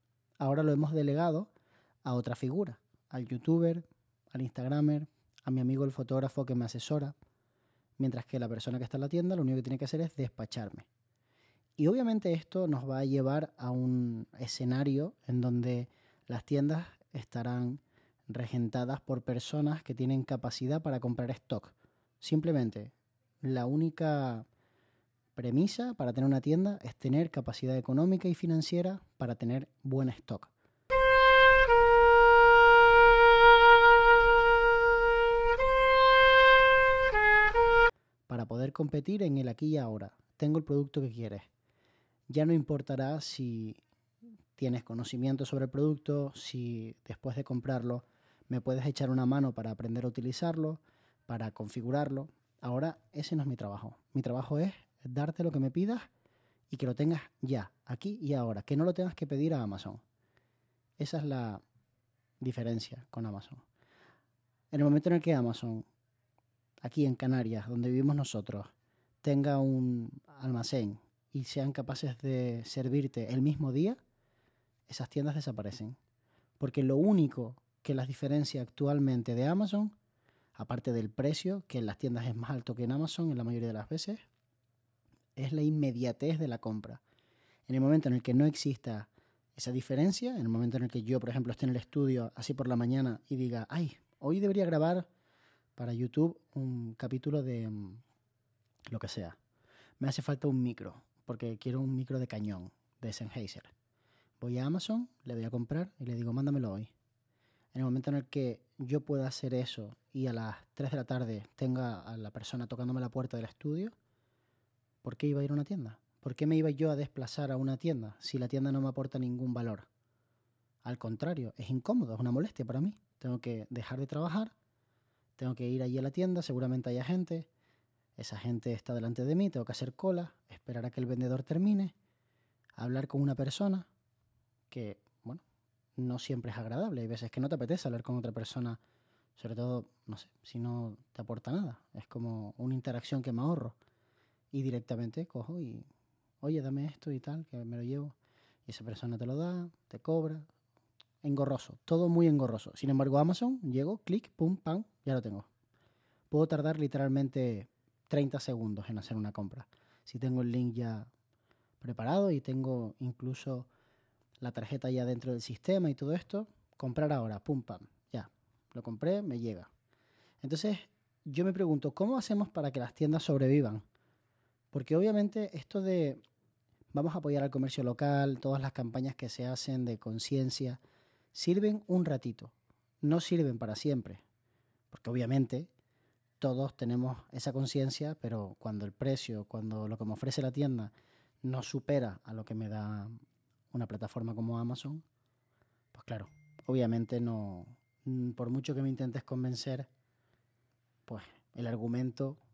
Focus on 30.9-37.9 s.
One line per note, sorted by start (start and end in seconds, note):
30.90 31.67 C5
31.67 35.57 A#4
35.58 37.12 C5
37.12 37.51 G#4
37.54 37.90 A#4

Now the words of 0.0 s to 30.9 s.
Ahora lo hemos delegado a otra figura, al youtuber, al instagramer, a mi amigo el fotógrafo que me asesora, mientras que la persona que está en la tienda lo único que tiene que hacer es despacharme. Y obviamente esto nos va a llevar a un escenario en donde las tiendas estarán regentadas por personas que tienen capacidad para comprar stock. Simplemente la única premisa para tener una tienda es tener capacidad económica y financiera para tener buen stock